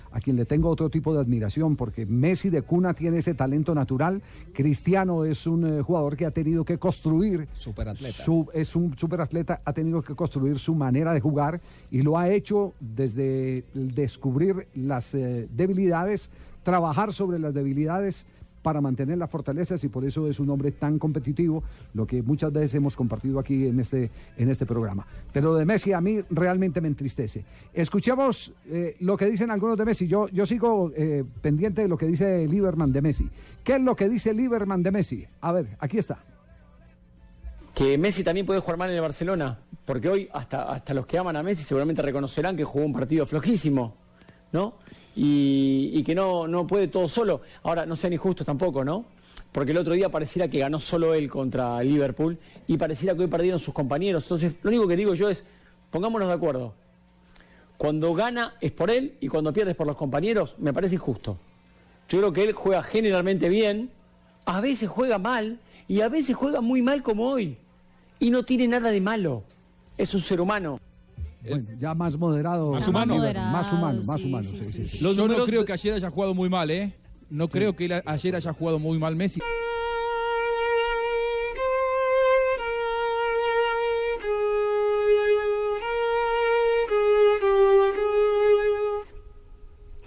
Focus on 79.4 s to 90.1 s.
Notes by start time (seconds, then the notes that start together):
79.40 A#4
81.56 C5
82.58 A#4
84.21 G#4
85.80 A#4
86.88 G#4
87.41 G4
87.95 G#4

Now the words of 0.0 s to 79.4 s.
a quien le tengo otro tipo de admiración, porque Messi de cuna tiene ese talento natural. Cristiano es un eh, jugador que ha tenido que construir Superatleta. su- es un superatleta, ha tenido que construir su manera de jugar y lo ha hecho desde descubrir las eh, debilidades, trabajar sobre las debilidades para mantener las fortalezas y por eso es un hombre tan competitivo, lo que muchas veces hemos compartido aquí en este, en este programa. Pero de Messi a mí realmente me entristece. Escuchemos eh, lo que dicen algunos de Messi. Yo, yo sigo eh, pendiente de lo que dice Lieberman de Messi. ¿Qué es lo que dice Lieberman de Messi? A ver, aquí está. que Messi también puede jugar mal en el Barcelona, porque hoy hasta, hasta los que aman a Messi seguramente reconocerán que jugó un partido flojísimo, ¿no? Y, y que no, no puede todo solo. Ahora, no sean injustos tampoco, ¿no? Porque el otro día pareciera que ganó solo él contra Liverpool y pareciera que hoy perdieron sus compañeros. Entonces, lo único que digo yo es, pongámonos de acuerdo. Cuando gana es por él y cuando pierde es por los compañeros, me parece injusto. Yo creo que él juega generalmente bien, a veces juega mal y a veces juega muy mal como hoy. Y no tiene nada de malo. Es un ser humano. Bueno, ya más moderado. Más humano. Más humano, más sí, humano. sí, sí, sí, sí. Yo no creo que ayer haya jugado muy mal, ¿eh? No creo que ayer haya jugado muy mal Messi.